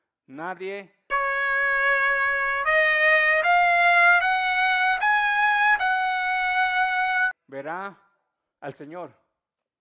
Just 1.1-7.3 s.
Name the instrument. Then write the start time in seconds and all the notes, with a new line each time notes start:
trumpet
1.10 C#5
2.64 D#5
3.43 F5
4.20 F#5
5.00 G#5
5.79 F#5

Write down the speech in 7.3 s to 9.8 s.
verá al Señor.